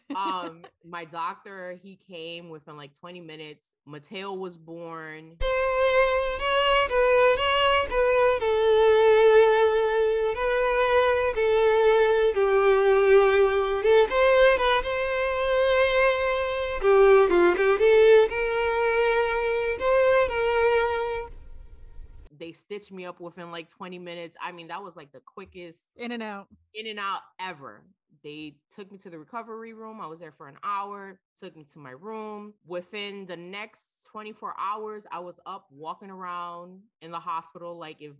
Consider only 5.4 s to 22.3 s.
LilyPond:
\new Staff \with { instrumentName = "violin" } { \time 4/4 \tempo 4 = 121 c''2 cis''4 b'4 | cis''4 b'4 a'2~ | a'2 b'2 | a'2 g'2~ |
g'4 a'8 c''4 b'8 c''4~ | c''2. g'4 | f'8 g'8 a'4 ais'2~ | ais'4 c''4 ais'2 | }